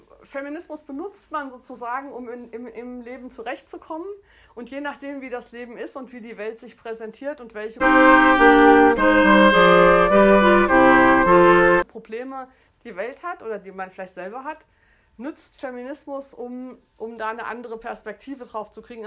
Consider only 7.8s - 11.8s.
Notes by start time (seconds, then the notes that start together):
7.80 C4 D#4 G4 C5
8.36 A#3 D4 G4
8.96 G#3 D#4 C5
9.23 G3
9.50 F3 G#4 D5
10.09 G3 G4 B4
10.41 F4
10.67 C3 E4 G4 C5
11.25 F3 F4 A4